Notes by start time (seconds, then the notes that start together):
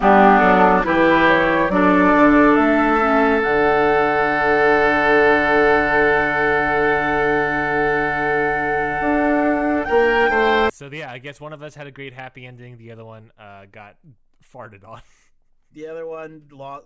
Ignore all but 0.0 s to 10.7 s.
0.00 G3 B3 D4 G4
0.38 F#3 A4
0.83 E3 E4 G4 B4
1.27 C#5
1.69 F#3 D4 A4 D5
2.16 D3
2.55 A3 E5
3.00 C#4
3.41 D3 D4 F#5
9.00 D4
9.83 A#4 G5
9.89 A#3
10.29 A3 C5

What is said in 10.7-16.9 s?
So yeah, I guess one of us had a great happy ending. The other one uh got farted on. The other one lost.